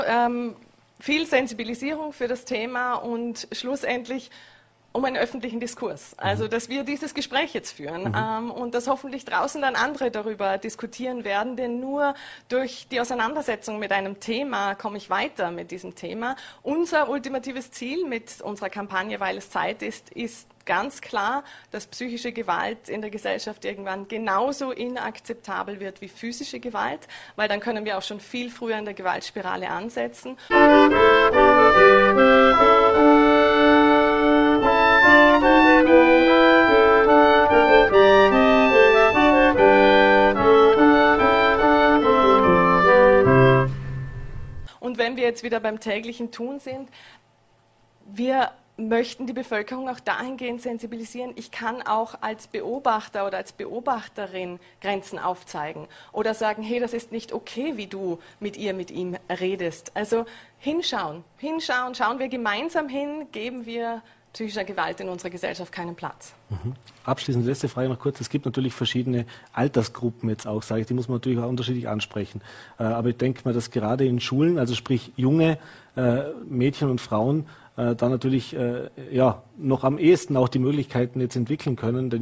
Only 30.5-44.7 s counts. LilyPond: <<
  \new Staff \with { instrumentName = "oboe" } { \time 4/4 \tempo 4 = 146 a'8 b'8 c''4 d''2 | e''2 fis''2~ | fis''2 a''4.~ a''16 ais''16 | a''4 g''2. |
fis''4 g''4 ais''4 a''4~ | a''2 g''2 | e''4 fis''4 g''4 fis''4 | e''4 d''2 c''4 | }
  \new Staff \with { instrumentName = "clarinet" } { \time 4/4 f'8 g'8 a'4 g'8 a'8 b'4 | c''4 a'2.~ | a'2. d''4 | c''8 b'2~ b'8 a'4~ |
a'4 ais'8 c''8 d''4 dis''4 | c''8 e''8 d''8 c''8 b'2 | a'1~ | a'2 g'2 | }
  \new Staff \with { instrumentName = "trombone" } { \time 4/4 d'4 e'4 d'4 g'4~ | g'4 e'4 d'2~ | d'2 e'4 f'4 | fis'4 b4 e'2 |
d'2 g'2~ | g'4 fis'4 d'2 | cis'4 d'4 e'4 d'4 | c'2 b4 e'4 | }
  \new Staff \with { instrumentName = "tuba" } { \time 4/4 d'4 a4 b4 g4 | c'4 cis'4 d'2~ | d'2 cis'4 d'4 | dis'4 e'2 cis'4 |
d'4 ais8 a8 g4 c'4 | a4 d'4 g2 | a4 d'4 cis'4 d'4 | a8 g8 f4 g4 c4 | }
>>